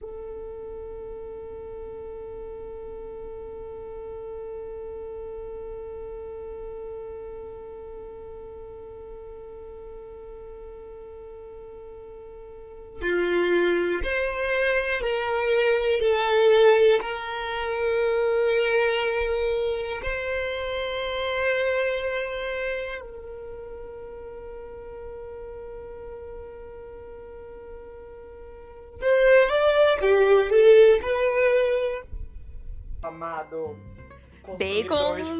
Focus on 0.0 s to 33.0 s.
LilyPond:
\new Staff \with { instrumentName = "violin" } { \time 4/4 \tempo 4 = 60 a'1~ | a'1~ | a'1~ | a'4 f'4 c''4 ais'4 |
a'4 ais'2. | c''2. ais'4~ | ais'1~ | ais'4 c''8 d''8 g'8 a'8 b'4 | }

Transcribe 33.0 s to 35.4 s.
amado Bacons.